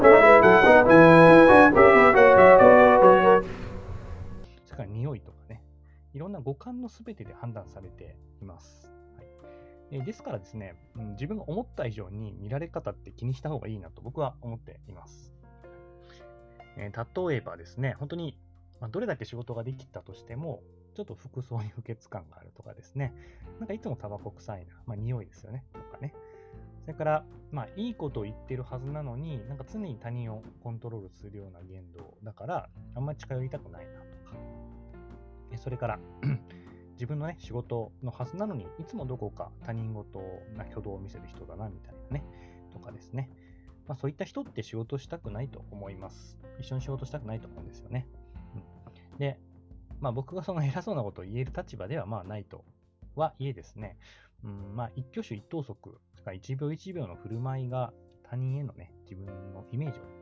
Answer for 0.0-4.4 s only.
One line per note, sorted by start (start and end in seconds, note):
0.00 0.19 A3
0.00 0.10 C#4
0.00 0.22 C#5
0.00 0.42 E5
0.10 0.21 D#4
0.19 0.40 G#3
0.19 0.63 E4
0.19 0.42 B4
0.42 0.64 F#3
0.42 0.63 A4
0.42 0.84 F#5
0.63 0.87 B3
0.63 0.84 D#4
0.63 1.71 B4
0.84 1.28 E3
0.84 1.48 E4
0.84 1.74 G#5
1.28 1.49 E4
1.48 1.71 D4
1.48 1.69 F#4
1.72 1.93 C#4
1.72 2.13 G4
1.72 1.93 A#4
1.72 2.15 E5
1.93 2.14 B3
1.93 2.14 B4
2.13 2.36 A#3
2.13 3.42 F#4
2.13 2.78 C#5
2.13 2.37 F#5
2.36 2.57 F#3
2.36 2.58 E5
2.58 3.01 B3
2.58 3.01 D5
2.80 3.22 B4
3.01 3.44 F#3
3.01 3.45 C#5
3.22 3.44 A#4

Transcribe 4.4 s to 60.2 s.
それから匂いとかね、いろんな五感のすべてで判断されています。はい。えですからですね、うん、自分が思った以上に見られ方って気にした方がいいなと僕は思っています。えー、例えばですね、本当に、ま、どれだけ仕事ができたとしても、ちょっと服装に不潔感があるとかですね、なんかいつもタバコ臭いな、まあ匂いですよね、とかね、それから、まあ、いいことを言ってるはずなのに、なんか常に他人をコントロールするような言動だから、あんまり近寄りたくないなとか。それから自分のね、仕事のはずなのに、いつもどこか他人事な挙動を見せる人だな、みたいなね、とかですね。まあ、そういった人って仕事したくないと思います。一緒に仕事したくないと思うんですよね。うん、で、まあ僕がその偉そうなことを言える立場ではまあないとはいえですね、うん、まあ、一挙手一投足、それから一秒一秒の振る舞いが他人へのね、自分のイメージを